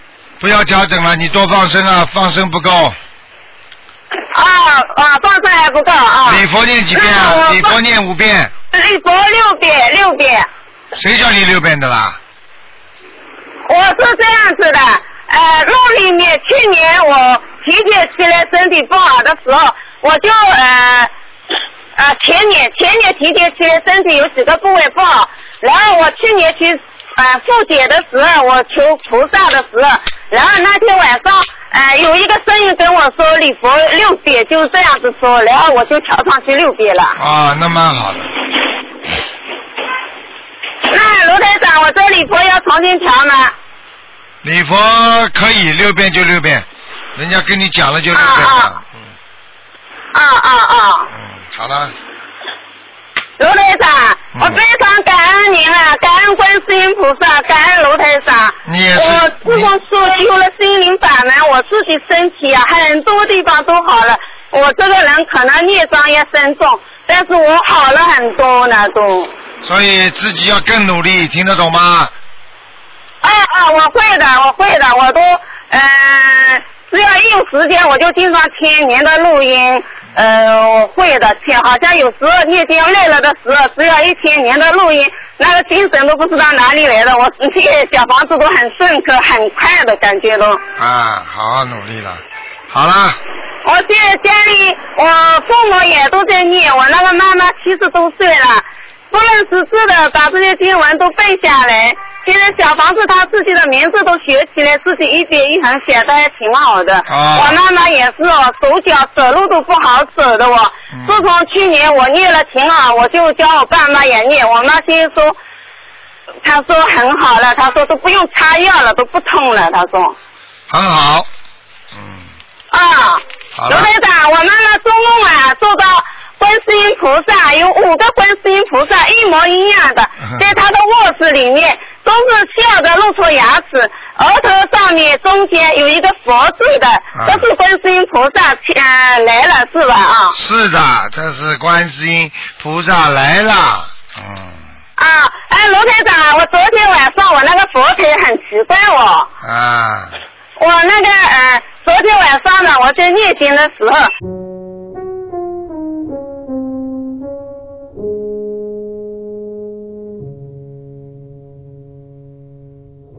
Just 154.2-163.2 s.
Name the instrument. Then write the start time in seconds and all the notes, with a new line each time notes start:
tuba
154.21 F#3
154.94 F#4
155.32 F4
155.68 D#4
156.09 C#4
156.46 C4
157.20 C#4
157.97 G#3
160.20 C#3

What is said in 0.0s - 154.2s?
不要调整了，你多放生啊，放生不够。啊啊，放生还不够啊。礼佛念几遍啊？礼佛念五遍。礼佛六遍，六遍。谁叫你六遍的啦？我是这样子的，呃，梦里面去年我体检起来身体不好的时候，我就呃呃前年前年体检起来身体有几个部位不好，然后我去年去呃复检的时候，我求菩萨的时候，然后那天晚上呃有一个声音跟我说礼佛六遍，就是这样子说，然后我就调上去六遍了。啊，那蛮好的。那卢台长，我这礼佛要重新调吗？礼佛可以六遍就六遍，人家跟你讲了就六遍了啊。啊啊啊！嗯，好了，卢台长，我非常感恩您啊，感恩观世音菩萨，感恩卢台长。你也是我自从说修了心灵法门，我自己身体啊很多地方都好了。我这个人可能孽障也深重，但是我好了很多呢都。所以自己要更努力，听得懂吗？啊啊，我会的，我会的，我都嗯、只要一有时间，我就经常听您的录音。呃，我会的，听，好像有时候念经累了的时候，只要一听您的录音，那个精神都不知道哪里来的，我这些小房子都很顺口，很快的感觉都。啊，好好努力了。好了，我现在家里，我父母也都在念，我那个妈妈七十多岁了，不认识字的把这些经文都背下来。现在小房子他自己的名字都学起来，自己一点一横写的还挺好的。哦我妈妈也是哦，手脚走路都不好走的哦。嗯自从去年我念了挺好，我就教我爸妈也念。我妈先说，她说很好了，她说都不用擦药了，都不痛了，她说。很好。嗯，啊，好了，卢台长，我妈妈做梦啊，做到观世音菩萨有五个观世音菩萨一模一样的嗯，在他的卧室里面都是笑着露出牙齿，额头上面中间有一个佛字的，都是观世音菩萨呃来了是吧啊？是的，这是观世音菩萨来了。嗯，啊，哎，罗台长，我昨天晚上我那个佛台很奇怪哦。啊，我那个呃，昨天晚上呢，我在念经的时候，